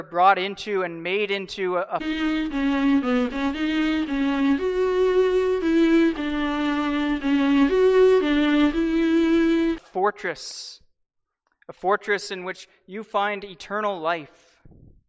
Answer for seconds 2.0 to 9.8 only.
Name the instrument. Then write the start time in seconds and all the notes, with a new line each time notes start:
viola
2.00 D#4
2.50 C#4
3.02 B3
3.31 C#4
3.54 D#4
4.07 C#4
4.58 F#4
5.61 E4
6.17 D4
7.21 C#4
7.69 F#4
8.20 D4
8.73 E4